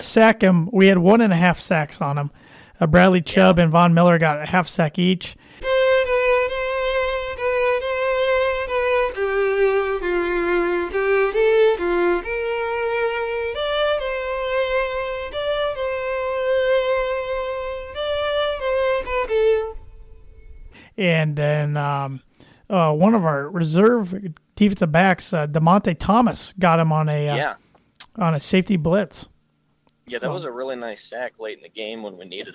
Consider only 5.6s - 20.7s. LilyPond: \new Staff \with { instrumentName = "violin" } { \time 4/4 \tempo 4 = 136 c''4 b'4 c''2 | b'4 c''2 b'4 | g'2 f'2 | g'4 a'4 f'4 ais'4~ |
ais'2 d''4 c''4~ | c''2 d''4 c''4~ | c''1 | d''4. c''4 b'8 a'4 | }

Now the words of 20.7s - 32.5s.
and then um, uh, one of our reserve defensive backs, uh, Dymonte Thomas, got him on a uh, Yeah. on a safety blitz. Yeah, So- that was a really nice sack late in the game when we needed